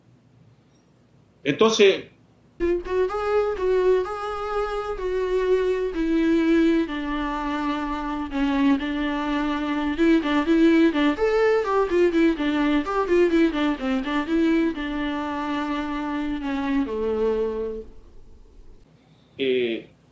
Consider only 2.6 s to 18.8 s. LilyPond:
\new Staff \with { instrumentName = "viola" } { \time 4/4 \tempo 4 = 126 f'8 fis'8 gis'4 fis'4 gis'4~ | gis'4 fis'2 e'4~ | e'4 d'2. | cis'4 d'2~ d'8 e'8 |
d'8 e'4 d'8 a'4 g'8 f'8 | e'8 d'4 g'8 f'8 e'8 d'8 c'8 | d'8 e'4 d'2~ d'8~ | d'4 cis'4 a2 | }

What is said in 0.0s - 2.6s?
Entonces,